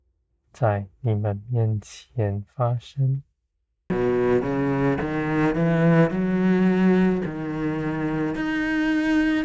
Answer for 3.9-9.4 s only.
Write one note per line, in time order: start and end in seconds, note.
3.90 4.42 B2
4.42 4.97 C#3
5.01 5.55 D#3
5.55 6.10 E3
6.10 7.21 F#3
7.25 8.34 D#3
8.34 9.45 D#4